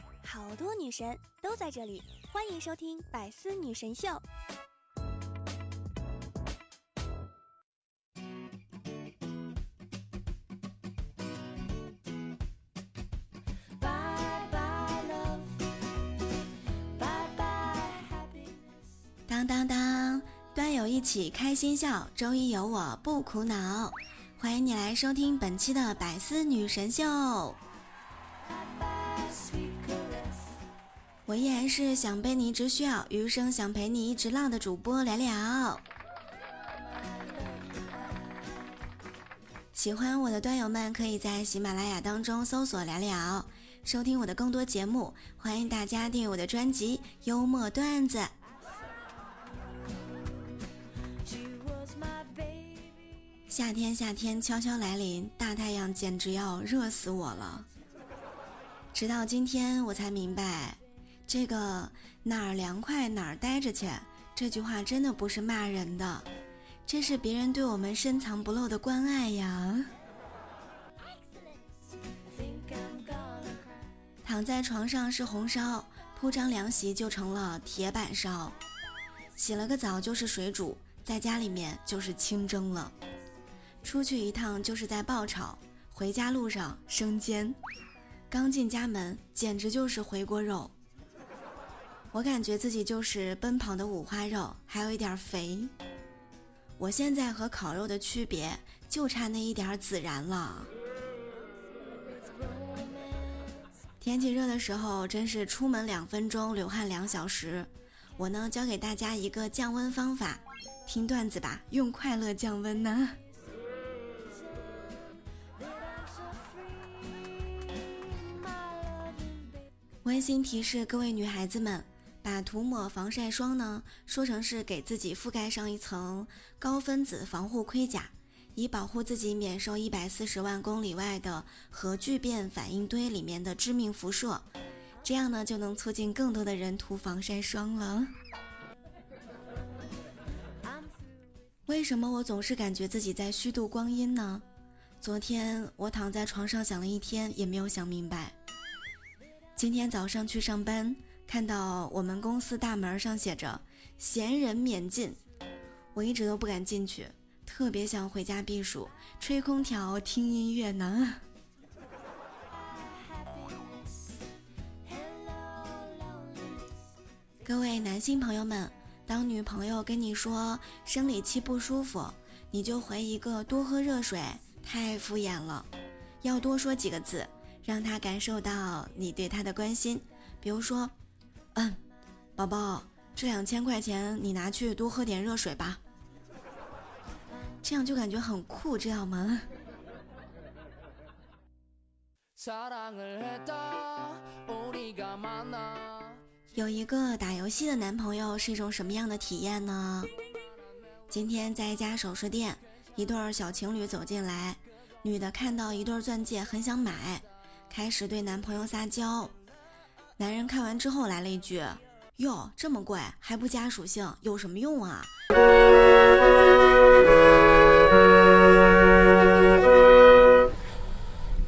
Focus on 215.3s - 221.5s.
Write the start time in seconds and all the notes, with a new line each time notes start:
215.30 A#3 F#4 C#5 F#5
215.72 E5
216.17 B3 D#5
216.61 B4
217.04 E3 G#4 C#5
217.87 F#3 F#4 A#4
219.61 B3 B4 D#5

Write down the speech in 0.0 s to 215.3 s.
好多女神都在这里，欢迎收听《百思女神秀》。当当当，端友一起开心笑，周一有我不苦恼。欢迎你来收听本期的《百思女神秀》。我依然是想被你一直需要，余生想陪你一直浪的主播聊聊。喜欢我的端友们，可以在喜马拉雅当中搜索聊聊，收听我的更多节目。欢迎大家订阅我的专辑《幽默段子》。夏天，夏天悄悄来临，大太阳简直要热死我了。直到今天，我才明白。这个哪儿凉快哪儿待着去，这句话真的不是骂人的，这是别人对我们深藏不露的关爱呀。躺在床上是红烧，铺张凉席就成了铁板烧，洗了个澡就是水煮，在家里面就是清蒸了，出去一趟就是在爆炒，回家路上生煎，刚进家门简直就是回锅肉。我感觉自己就是奔跑的五花肉，还有一点肥。我现在和烤肉的区别就差那一点孜然了。天气热的时候，真是出门两分钟流汗两小时。我呢，教给大家一个降温方法，听段子吧，用快乐降温呢。温馨提示各位女孩子们。把涂抹防晒霜呢说成是给自己覆盖上一层高分子防护盔甲，以保护自己免受一百四十万公里外的核聚变反应堆里面的致命辐射，这样呢就能促进更多的人涂防晒霜了。为什么我总是感觉自己在虚度光阴呢？昨天我躺在床上想了一天也没有想明白，今天早上去上班。看到我们公司大门上写着“闲人免进”，我一直都不敢进去，特别想回家避暑，吹空调听音乐呢。各位男性朋友们，当女朋友跟你说生理期不舒服，你就回一个多喝热水，太敷衍了，要多说几个字，让她感受到你对她的关心，比如说。嗯，宝宝，这两千块钱你拿去多喝点热水吧，这样就感觉很酷，知道吗？有一个打游戏的男朋友是一种什么样的体验呢？今天在一家首饰店，一对小情侣走进来，女的看到一对钻戒很想买，开始对男朋友撒娇。男人看完之后来了一句：“哟，这么贵还不加属性，有什么用啊？”